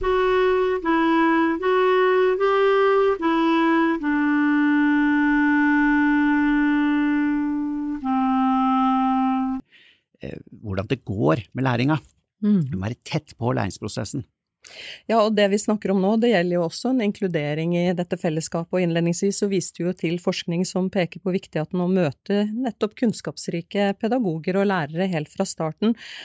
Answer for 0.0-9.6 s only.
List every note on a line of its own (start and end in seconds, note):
0.01 0.81 F#4
0.81 1.59 E4
1.59 2.37 F#4
2.37 3.17 G4
3.19 3.99 E4
3.99 7.99 D4
8.01 9.60 C4